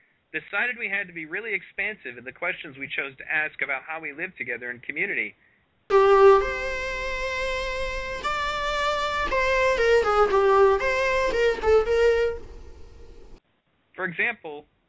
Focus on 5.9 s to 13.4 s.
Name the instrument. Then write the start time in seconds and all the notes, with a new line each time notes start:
viola
5.90 G4
6.41 C5
8.23 D5
9.30 C5
9.77 A#4
10.03 G#4
10.30 G4
10.79 C5
11.32 A#4
11.62 A4
11.86 A#4